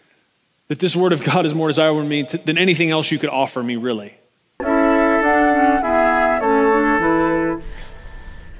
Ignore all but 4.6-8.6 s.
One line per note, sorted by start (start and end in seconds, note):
4.60 5.19 C#4
4.60 5.24 E4
4.60 5.82 A4
4.60 5.22 E5
5.20 5.80 D4
5.20 5.50 D4
5.20 5.82 F#5
5.50 5.80 C#4
5.82 6.42 B3
5.82 6.40 E4
5.82 6.41 G#4
5.82 6.40 E5
6.40 6.98 A3
6.40 6.71 C#4
6.40 7.60 A4
6.40 6.99 C#5
6.72 6.99 D4
6.98 7.58 E3
6.98 7.59 E4
6.98 7.60 B4